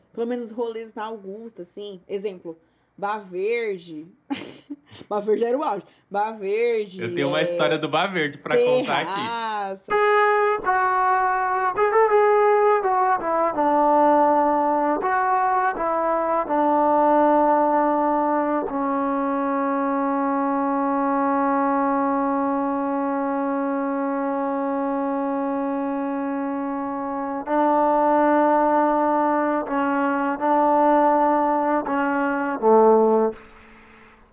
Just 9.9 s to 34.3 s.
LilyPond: \new Staff \with { instrumentName = "trombone" } { \time 4/4 \tempo 4 = 82 gis'4 fis'4. gis'16 a'16 gis'4 | fis'8 e'8 d'2 fis'4 | e'4 d'2. | cis'1~ |
cis'1~ | cis'1 | d'2. cis'4 | d'2 cis'4 a4 | }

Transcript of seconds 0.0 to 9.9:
Pelo menos os rolês na Augusta, assim. Exemplo, Bar Verde. Bar Verde era o auge. Bar Verde. Eu tenho uma é, história do Bar Verde pra contar aqui.